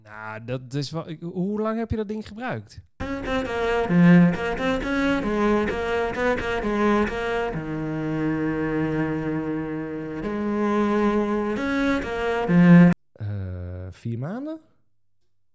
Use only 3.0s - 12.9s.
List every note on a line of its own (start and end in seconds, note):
3.00 3.23 C#4
3.26 3.45 C4
3.45 3.88 A#3
3.88 4.33 F3
4.35 4.57 A#3
4.58 4.80 C4
4.83 5.22 C#4
5.22 5.67 G#3
5.69 6.14 A#3
6.15 6.37 B3
6.39 6.62 A#3
6.62 7.07 G#3
7.07 7.53 A#3
7.54 10.22 D#3
10.22 11.56 G#3
11.56 12.01 C#4
12.02 12.47 A#3
12.47 12.92 F3